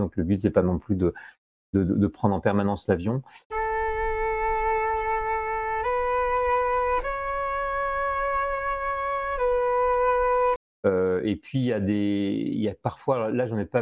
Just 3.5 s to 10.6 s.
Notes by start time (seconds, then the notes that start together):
3.51 A4
5.83 B4
7.02 C#5
9.38 B4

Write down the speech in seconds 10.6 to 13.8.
Euh, et puis il y a des, il y a parfois, là j'en ai pas